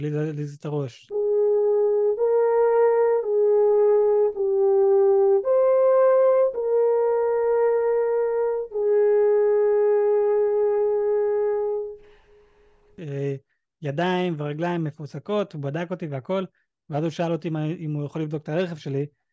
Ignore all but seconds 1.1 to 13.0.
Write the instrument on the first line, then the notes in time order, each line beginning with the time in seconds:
horn
1.10 G#4
2.17 A#4
3.22 G#4
4.35 G4
5.43 C5
6.53 A#4
8.71 G#4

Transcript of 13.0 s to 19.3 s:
אה, ידיים ורגליים מפוסקות, הוא בדק אותי והכל, ואז הוא שאל אותי אם, אם הוא יכול לבדוק את הרכב שלי.